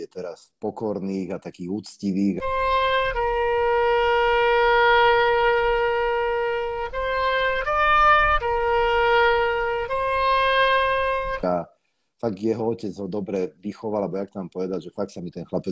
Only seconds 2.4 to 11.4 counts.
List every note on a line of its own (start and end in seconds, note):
2.40 3.14 C5
3.14 6.89 A#4
6.93 7.65 C5
7.65 8.40 D5
8.40 9.88 A#4
9.88 11.38 C5